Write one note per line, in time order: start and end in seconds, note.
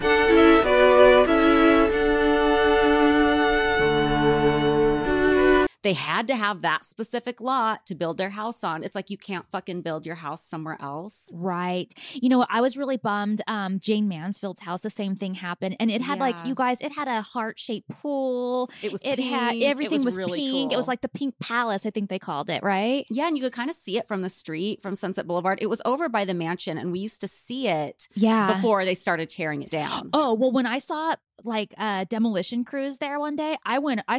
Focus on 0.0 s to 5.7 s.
0.00 0.28 D4
0.00 0.65 A4
0.00 0.33 F#5
0.28 0.61 C#4
0.28 0.60 E4
0.36 0.64 E5
0.62 1.25 B3
0.62 1.26 F#4
0.62 1.26 B4
0.62 1.27 D5
1.26 1.89 C#4
1.26 1.89 E4
1.26 5.34 A4
1.26 1.90 E5
1.90 3.78 D4
1.90 3.79 D4
1.90 5.67 F#5
3.78 5.04 D3
3.78 5.05 A3
5.04 5.67 D4
5.04 5.67 F#4
5.34 5.66 B4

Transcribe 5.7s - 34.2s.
they had to have that specific lot to build their house on. It's like you can't fucking build your house somewhere else. Right. You know, I was really bummed. Um, Jayne Mansfield's house, the same thing happened. And it had Yeah. like, you guys, it had a heart shaped pool. It was It had pink. It everything was, really pink. It was like the pink palace, I think they called it, right? Yeah, and you could kind of see it from the street from Sunset Boulevard. It was over by the mansion, and we used to see it Yeah. Before they started tearing it down. Oh, well, when I saw like uh demolition crews there one day, I went, I